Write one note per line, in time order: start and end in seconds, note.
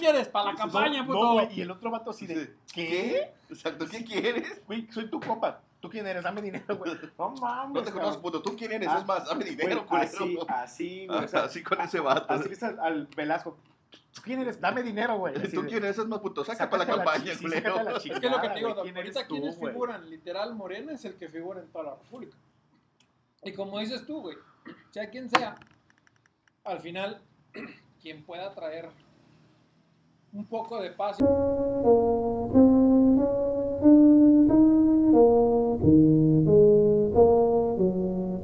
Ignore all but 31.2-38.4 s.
31.20 31.83 C#4
31.83 32.49 A#3
32.53 33.16 C4
33.16 33.81 C#4
33.81 34.47 D4
34.49 35.13 D#4
35.13 35.79 A#3
35.82 36.45 D#3
36.45 37.11 G#3
37.14 37.77 A#3
37.77 38.43 F#3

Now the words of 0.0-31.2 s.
quieres? Para la campaña, puto. no, güey. Y el otro vato así de, ¿qué? Exacto, ¿qué quieres? Güey, soy tu compa. ¿Tú quién eres? Dame dinero, güey. No mames. No te conozco, puto. ¿Tú quién eres? Ah, es más, dame dinero, Güey, culero. así, así, güey. o Ajá, sea, así con ese vato. Así es al, al Velasco. ¿Tú quién eres? Dame dinero, güey. ¿Tú de- quién eres? Es más puto. Saca para la campaña, chi- sí, Es que es lo que te digo, güey. ¿Quién ahorita quienes güey? figuran, literal, Morena es el que figura en toda la República. Y como dices tú, güey, sea quien sea, al final, quien pueda traer un poco de paz